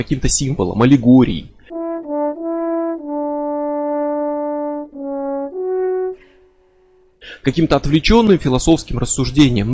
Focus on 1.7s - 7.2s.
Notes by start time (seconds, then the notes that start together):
1.70 E4
2.03 D4
2.35 E4
2.98 D4
4.92 C#4
5.52 F#4